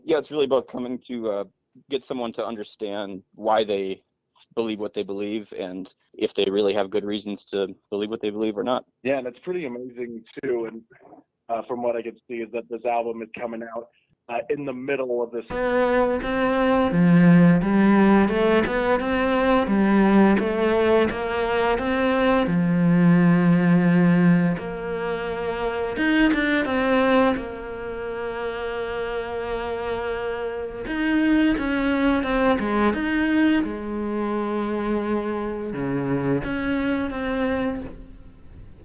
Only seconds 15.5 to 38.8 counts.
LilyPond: \new Staff \with { instrumentName = "cello" } { \time 4/4 \tempo 4 = 86 b4 c'4 f4 g4 | a8 b8 c'4 g4 a4 | ais4 c'4 f2~ | f4 ais2 dis'8 d'8 |
c'4 ais2.~ | ais2 dis'4 cis'4 | c'8 gis8 dis'4 gis2~ | gis4 cis4 cis'4 c'4 | }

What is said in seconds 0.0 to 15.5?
Yeah, it's really about coming to uh, get someone to understand why they believe what they believe and if they really have good reasons to believe what they believe or not. Yeah, and it's pretty amazing too. And uh, from what I can see, is that this album is coming out uh, in the middle of this